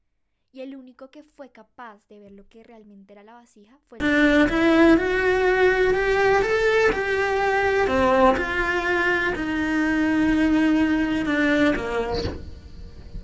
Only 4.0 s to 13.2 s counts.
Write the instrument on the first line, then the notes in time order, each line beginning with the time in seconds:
cello
4.00 D4
4.49 E4
4.97 F#4
5.94 G4
6.42 A4
6.92 G4
7.87 C4
8.37 F4
9.35 D#4
11.26 D4
11.76 A#3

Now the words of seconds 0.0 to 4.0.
Y el único que fue capaz de ver lo que realmente era la vasija fue